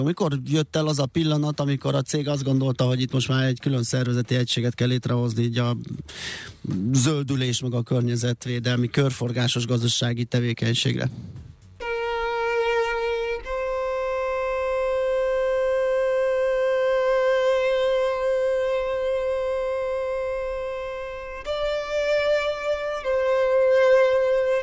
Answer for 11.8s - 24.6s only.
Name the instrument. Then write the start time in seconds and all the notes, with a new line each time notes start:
violin
11.80 A#4
13.44 C5
21.44 D5
23.04 C5